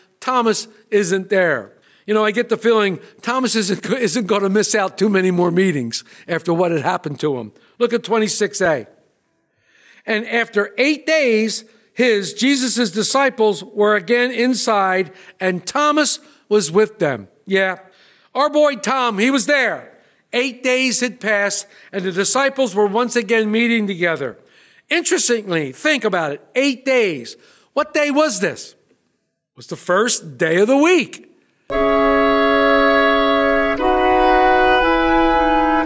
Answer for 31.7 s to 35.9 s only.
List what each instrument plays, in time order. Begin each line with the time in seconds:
31.70 bassoon C#4, clarinet G#4, oboe C#5, flute E5
33.77 bassoon D#4, clarinet F#4, oboe B4, flute F#5
34.81 clarinet E4, bassoon E4, flute G#5
35.35 clarinet D#4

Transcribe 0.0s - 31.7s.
Thomas isn't there. You know, I get the feeling Thomas isn't, isn't going to miss out too many more meetings after what had happened to him. Look at 26a. And after eight days, his, Jesus' disciples were again inside, and Thomas was with them. Yeah. Our boy Tom, he was there. Eight days had passed, and the disciples were once again meeting together. Interestingly, think about it. Eight days. What day was this? It was the first day of the week.